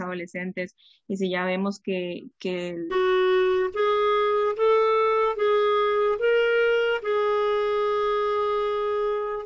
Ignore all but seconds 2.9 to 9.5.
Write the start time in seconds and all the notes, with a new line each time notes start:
2.90 F#4
3.73 G#4
4.56 A4
5.36 G#4
6.19 A#4
7.01 G#4